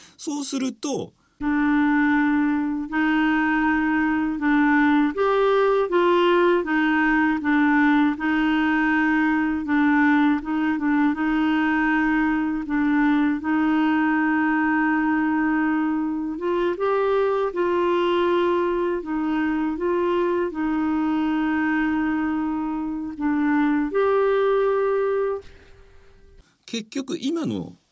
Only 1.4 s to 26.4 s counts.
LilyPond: \new Staff \with { instrumentName = "clarinet" } { \time 4/4 \tempo 4 = 80 d'2 dis'2 | d'4 g'4 f'4 dis'4 | d'4 dis'2 d'4 | dis'8 d'8 dis'2 d'4 |
dis'1 | f'8 g'4 f'2 dis'8~ | dis'8 f'4 dis'2~ dis'8~ | dis'4 d'4 g'2 | }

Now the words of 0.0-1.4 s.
そうすると、